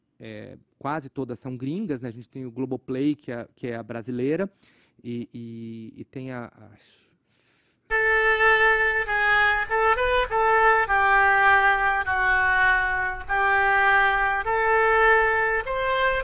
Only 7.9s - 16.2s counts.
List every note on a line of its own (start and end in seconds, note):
7.90 9.06 A4
9.06 9.65 G#4
9.69 9.96 A4
9.96 10.26 B4
10.30 10.87 A4
10.87 12.04 G4
12.04 13.23 F#4
13.28 14.44 G4
14.44 15.63 A4
15.65 16.23 C5